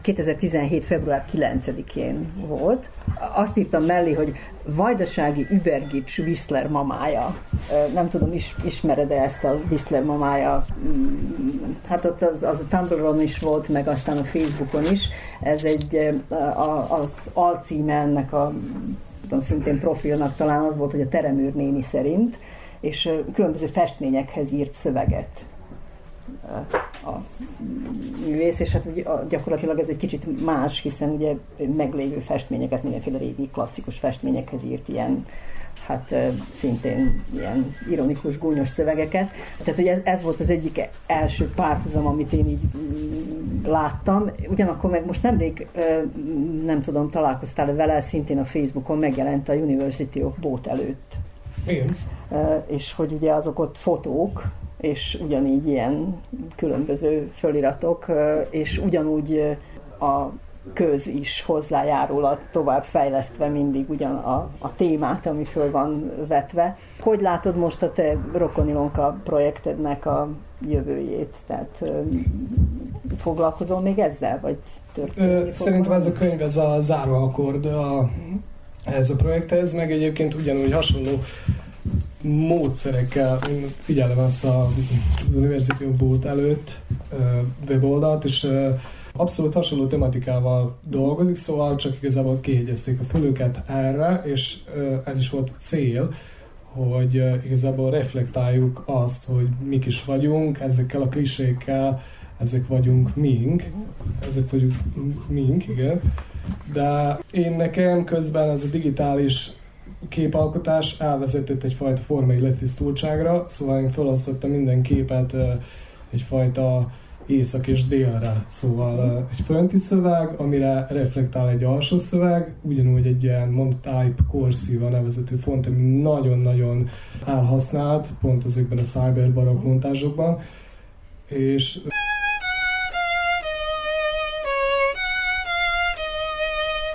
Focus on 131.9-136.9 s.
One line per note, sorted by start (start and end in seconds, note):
131.90 132.40 G#5
132.40 132.91 F#5
132.92 133.42 F5
133.42 134.44 D#5
134.44 134.94 C#5
134.94 135.45 F#5
135.45 135.96 F5
135.96 136.94 D#5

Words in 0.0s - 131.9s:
2017. február 9-én volt. Azt írtam mellé, hogy Vajdasági Übergics Whistler mamája. Nem tudom, is, ismered-e ezt a Whistler mamája? Mm, hát ott az, az a Tumblr-on is volt, meg aztán a Facebookon is. Ez egy, az alcíme ennek a tudom, szintén profilnak talán az volt, hogy a Teremőr néni szerint, és különböző festményekhez írt szöveget a művész, és hát ugye, gyakorlatilag ez egy kicsit más, hiszen ugye meglévő festményeket, mindenféle régi klasszikus festményekhez írt ilyen hát szintén ilyen ironikus, gúnyos szövegeket. Tehát ugye ez, ez volt az egyik első párhuzam, amit én így mm, láttam. Ugyanakkor meg most nemrég, nem tudom, találkoztál vele, szintén a Facebookon megjelent a University of Boat előtt. Igen. És hogy ugye azok ott fotók, és ugyanígy ilyen különböző föliratok, és ugyanúgy a köz is hozzájárul a tovább fejlesztve mindig ugyan a, a témát, ami föl van vetve. Hogy látod most a te Rokonilonka projektednek a jövőjét? Tehát foglalkozol még ezzel, vagy történik? Szerintem ez a könyv, ez a záróakord a, uh-huh. ez a projekthez, meg egyébként ugyanúgy hasonló módszerekkel, én figyelem ezt a, az University Boat előtt weboldalt, és abszolút hasonló tematikával dolgozik, szóval csak igazából kihegyezték a fölőket erre, és ez is volt a cél, hogy igazából reflektáljuk azt, hogy mik is vagyunk, ezekkel a klisékkel, ezek vagyunk mink, ezek vagyunk mink, igen. De én nekem közben ez a digitális képalkotás elvezetett egyfajta formai letisztultságra, szóval én felosztottam minden képet egyfajta észak és délre. Szóval egy fönti szöveg, amire reflektál egy alsó szöveg, ugyanúgy egy ilyen monotype cursive nevezetű font, ami nagyon-nagyon elhasznált, pont ezekben a cyberbarok montázsokban, és